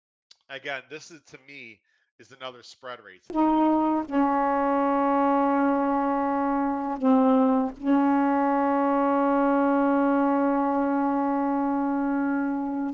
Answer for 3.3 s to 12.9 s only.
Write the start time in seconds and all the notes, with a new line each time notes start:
3.30 D#4
4.04 C#4
6.97 C4
7.77 C#4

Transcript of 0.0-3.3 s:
Again, this is to me is another spread race.